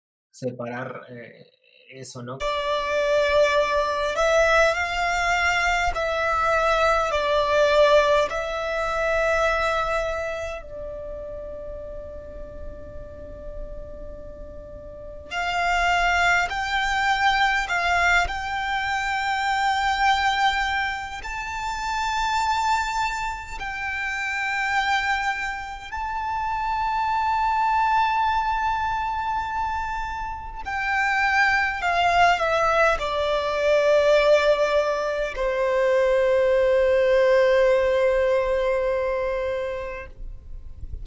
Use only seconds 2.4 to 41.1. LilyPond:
\new Staff \with { instrumentName = "violin" } { \time 4/4 \tempo 4 = 51 d''4. e''8 f''4 e''4 | d''4 e''2 d''4~ | d''2. f''4 | g''4 f''8 g''2~ g''8 |
a''2 g''2 | a''1 | g''4 f''8 e''8 d''2 | c''1 | }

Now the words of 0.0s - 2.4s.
separar eh, eso, ¿no?